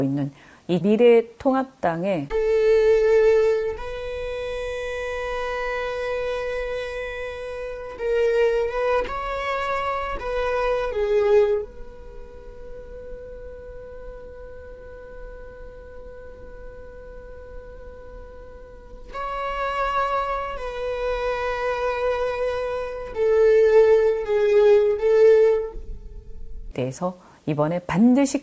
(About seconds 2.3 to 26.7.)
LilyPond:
\new Staff \with { instrumentName = "viola" } { \time 4/4 \tempo 4 = 82 a'2 b'2~ | b'2.~ b'8. ais'16~ | ais'8. b'8 cis''4. b'4 gis'16~ | gis'8. b'2.~ b'16~ |
b'1~ | b'2. cis''4~ | cis''4 b'2.~ | b'8 a'4. gis'4 a'4 | }